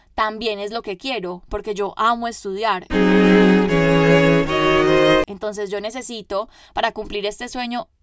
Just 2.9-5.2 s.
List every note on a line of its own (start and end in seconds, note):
2.90 3.68 F#3
2.90 3.68 C4
2.90 3.66 D#4
2.90 3.68 G#4
3.67 4.45 E3
3.67 4.47 C#4
3.67 4.45 G#4
3.67 4.46 C#5
4.45 5.23 D#3
4.45 5.24 F#4
4.45 4.84 C#5
4.45 5.24 D#5
4.86 5.24 C5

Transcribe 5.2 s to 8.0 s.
Entonces yo necesito, para cumplir este sueño,